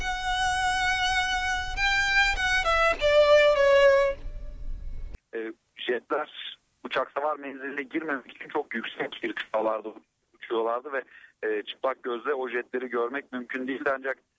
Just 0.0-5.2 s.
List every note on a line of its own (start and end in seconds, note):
0.00 1.76 F#5
1.76 2.35 G5
2.36 2.64 F#5
2.64 2.94 E5
3.00 3.55 D5
3.55 4.14 C#5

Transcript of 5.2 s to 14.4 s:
e, jetler uçak savar menziline girmemek için çok yüksek irtifalarda uçuyorlardı ve e, çıplak gözle o jetleri görmek mümkün değildi ancak